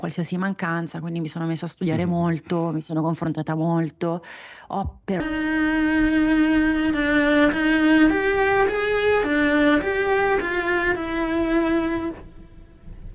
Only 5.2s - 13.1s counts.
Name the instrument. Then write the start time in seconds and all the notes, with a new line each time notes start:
cello
5.20 D#4
6.93 D4
7.52 D#4
8.10 G4
8.68 G#4
9.23 D4
9.81 G4
10.40 F4
10.95 E4